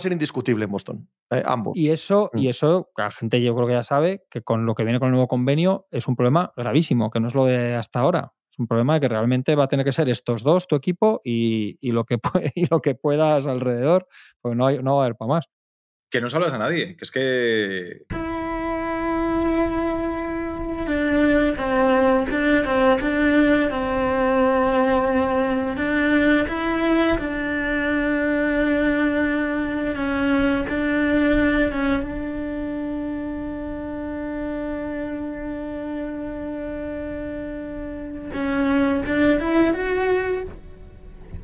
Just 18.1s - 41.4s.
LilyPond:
\new Staff \with { instrumentName = "cello" } { \time 4/4 \tempo 4 = 86 e'1 | d'4 c'4 d'8 c'8 d'4 | c'2. d'4 | e'4 d'2.~ |
d'4 cis'4 d'4. cis'8 | d'1~ | d'1~ | d'4 cis'4 d'8 e'8 fis'4 | }